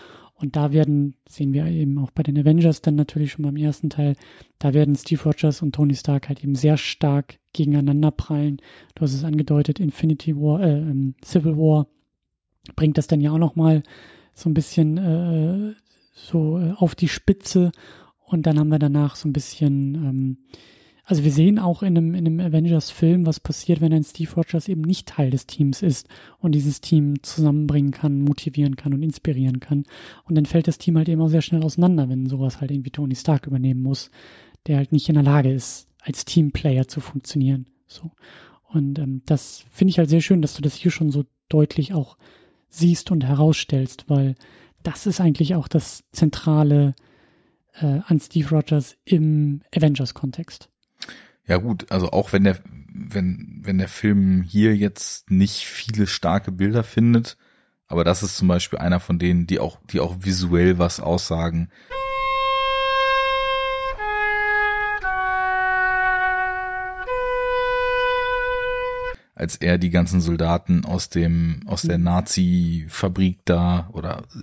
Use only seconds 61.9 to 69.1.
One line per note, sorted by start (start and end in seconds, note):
61.90 63.94 C5
63.97 65.01 G#4
65.01 67.07 F#4
67.07 69.14 B4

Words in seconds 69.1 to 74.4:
als er die ganzen Soldaten aus dem, aus der mhm. Nazi-Fabrik da oder